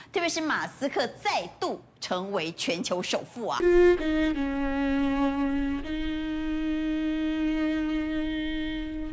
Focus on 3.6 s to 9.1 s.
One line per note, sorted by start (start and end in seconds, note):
3.60 3.97 F4
3.98 4.34 D#4
4.34 5.83 C#4
5.83 9.13 D#4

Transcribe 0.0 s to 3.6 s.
特别是马斯克再度成为全球首富啊！